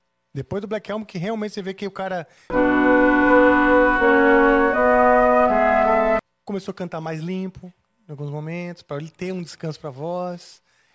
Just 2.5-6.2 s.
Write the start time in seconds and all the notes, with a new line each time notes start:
2.50 B2 D4 F#4 B4
3.26 B3
3.98 A#3 C#4 C#5
4.71 B3 D#5
5.47 G#3 G#4 E5
5.85 A4